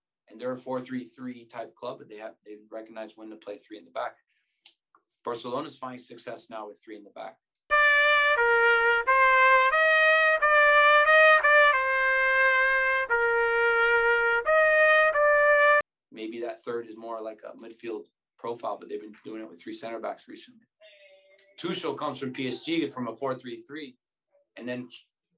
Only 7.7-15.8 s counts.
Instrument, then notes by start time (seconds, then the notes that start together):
trumpet
7.70 D5
8.36 A#4
9.06 C5
9.71 D#5
10.41 D5
11.05 D#5
11.43 D5
11.73 C5
13.09 A#4
14.45 D#5
15.13 D5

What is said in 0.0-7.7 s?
and they're a four-three-three type club, but they have they recognize when to play three in the back. Barcelona's finding success now with three in the back.